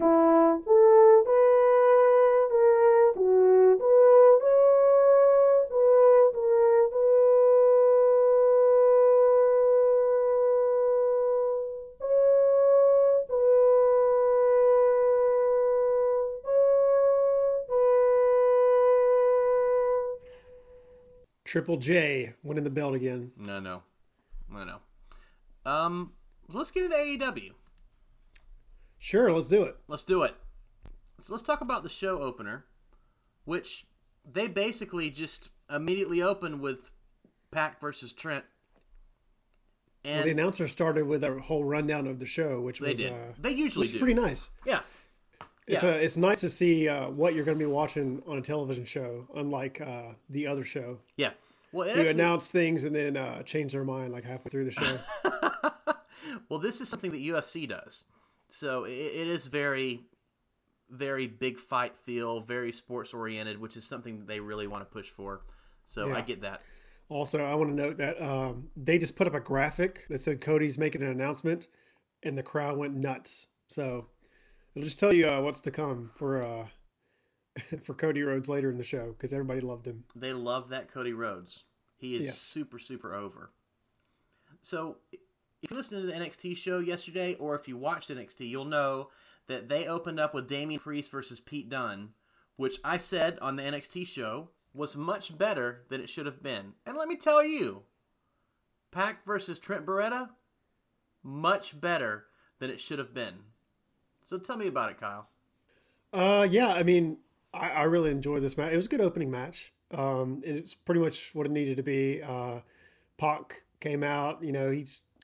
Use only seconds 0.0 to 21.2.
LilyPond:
\new Staff \with { instrumentName = "horn" } { \time 4/4 \tempo 4 = 95 e'4 a'4 b'2 | ais'4 fis'4 b'4 cis''4~ | cis''4 b'4 ais'4 b'4~ | b'1~ |
b'2. cis''4~ | cis''4 b'2.~ | b'2 cis''2 | b'1 | }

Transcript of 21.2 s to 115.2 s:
Triple J winning the belt again. No, no, no, no. Um, let's get into AEW. Sure, let's do it. Let's do it. So let's talk about the show opener, which they basically just immediately opened with Pac versus Trent. And well, the announcer started with a whole rundown of the show, which they was did. Uh, they usually was do. pretty nice. Yeah, it's yeah. a it's nice to see uh, what you're going to be watching on a television show, unlike uh, the other show. Yeah, well, you actually, announce things and then uh, change their mind like halfway through the show. well, this is something that UFC does, so it, it is very, very big fight feel, very sports oriented, which is something that they really want to push for. So yeah. I get that. Also, I want to note that um, they just put up a graphic that said Cody's making an announcement, and the crowd went nuts. So it'll just tell you uh, what's to come for uh, for Cody Rhodes later in the show because everybody loved him. They love that Cody Rhodes. He is Yes. super super over. So if you listened to the NXT show yesterday, or if you watched NXT, you'll know that they opened up with Damian Priest versus Pete Dunne, which I said on the NXT show was much better than it should have been. And let me tell you, Pac versus Trent Beretta, much better than it should have been. So tell me about it, Kyle. Uh, yeah, I mean, I, I really enjoyed this match. It was a good opening match. Um, it's pretty much what it needed to be. Uh, Pac came out, you know, he's